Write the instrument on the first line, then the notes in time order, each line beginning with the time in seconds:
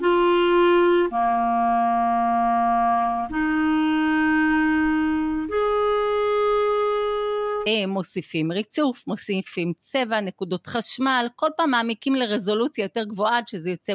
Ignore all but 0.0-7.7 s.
clarinet
0.00 F4
1.10 A#3
3.29 D#4
5.48 G#4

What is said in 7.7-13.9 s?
מוסיפים ריצוף, מוסיפים צבע, נקודות חשמל, כל פעם מעמיקים לרזולוציה יותר גבוהה עד שזה יוצא